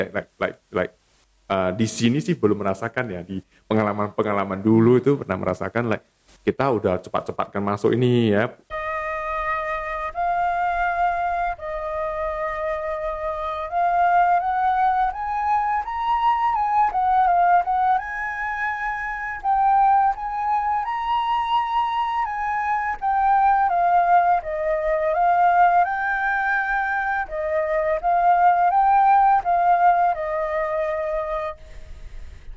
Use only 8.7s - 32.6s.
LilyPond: \new Staff \with { instrumentName = "flute" } { \time 4/4 \tempo 4 = 84 dis''2 f''2 | dis''2. f''4 | fis''4 gis''4 ais''4 gis''8 fis''8 | f''8 fis''8 gis''2 g''4 |
gis''4 ais''2 gis''4 | g''4 f''4 dis''4 f''4 | g''2 dis''4 f''4 | g''4 f''4 dis''2 | }